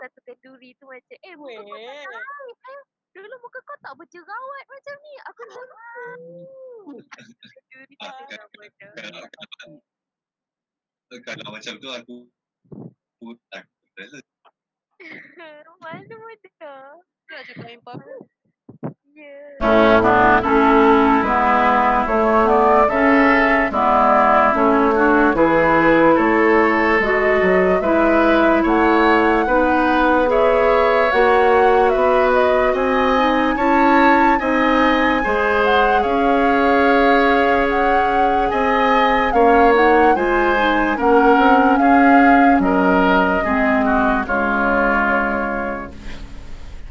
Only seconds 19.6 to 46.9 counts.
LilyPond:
<<
  \new Staff \with { instrumentName = "flute" } { \time 4/4 \tempo 4 = 73 e'4 a'4 b'4 cis''8 d''8 | e''4 d''4 cis''4 b'4 | cis''4 dis''4 e''4 fis''4~ | fis''4 e''4 fis''4 e''8 dis''8 |
gis''4 a''4 gis''4. fis''8 | f''2 fis''4 gis''4 | f''8 fis''8 gis''4 fis''4 f''4 | dis''2 cis''2 | }
  \new Staff \with { instrumentName = "oboe" } { \time 4/4 cis'8 d'8 e'2. | a'4 e'4. fis'8 gis'4 | a'2 b'4 cis''4 | b'4 cis''2 b'4 |
dis''4 cis''4 dis''4 c''4 | cis''2. dis''4 | cis''4 c''4 ais'4 gis'4 | ais'4 gis'8 fis'8 f'2 | }
  \new Staff \with { instrumentName = "clarinet" } { \time 4/4 a8 b8 cis'4 b4 a8 b8 | cis'4 b4 cis'8 d'8 e'4~ | e'4 fis'4 e'2 | dis'4 gis'4 fis'2~ |
fis'8 dis'8 e'4 dis'4 gis'4~ | gis'1 | cis'8 dis'8 f'8 dis'8 cis'2~ | cis'4 c'4 gis2 | }
  \new Staff \with { instrumentName = "bassoon" } { \time 4/4 a,4 a4 gis4 a4 | cis4 gis4 a4 e4 | a4 gis8 fis8 gis4 a4 | b2 ais4 b4 |
c'4 cis'4 c'4 gis4 | cis'2. c'4 | ais4 gis4 ais8 c'8 cis'4 | fis4 gis4 cis2 | }
>>